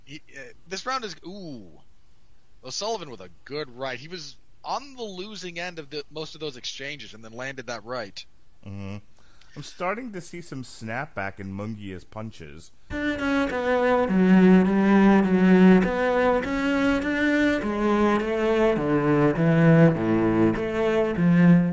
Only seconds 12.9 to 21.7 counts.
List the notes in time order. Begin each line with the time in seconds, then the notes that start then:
12.90 D4
13.19 C#4
13.50 B3
14.08 F#3
14.65 G3
15.23 F#3
15.84 B3
16.43 C#4
17.02 D4
17.62 G#3
18.20 A3
18.77 D3
19.36 E3
19.95 A2
20.56 A3
21.16 F3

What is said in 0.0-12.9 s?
He, uh, this round is ooh, O'Sullivan with a good right. He was on the losing end of the, most of those exchanges, and then landed that right. I'm starting to see some snapback in Munguia's punches.